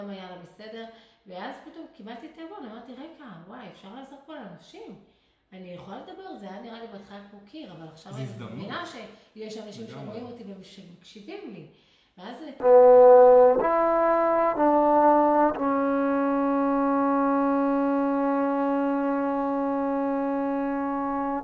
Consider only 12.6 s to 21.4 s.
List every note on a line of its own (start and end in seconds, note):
12.60 13.58 B3
13.60 14.55 E4
14.55 15.54 D4
15.55 21.43 C#4